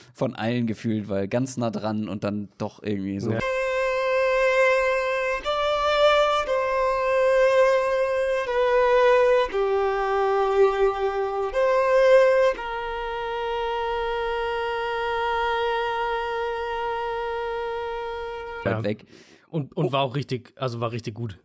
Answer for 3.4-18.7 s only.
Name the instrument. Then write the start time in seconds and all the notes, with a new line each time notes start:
violin
3.40 C5
5.44 D5
6.46 C5
8.47 B4
9.52 G4
11.53 C5
12.57 A#4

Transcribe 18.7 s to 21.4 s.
weit weg. Und, und oh. war auch richtig, also war richtig gut.